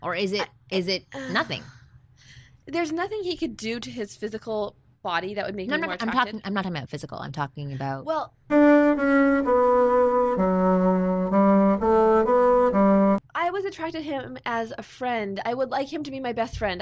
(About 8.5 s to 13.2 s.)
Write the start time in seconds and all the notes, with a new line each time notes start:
8.50 D4
8.96 C#4
9.45 B3
10.37 F#3
11.30 G3
11.80 A3
12.24 B3
12.72 G3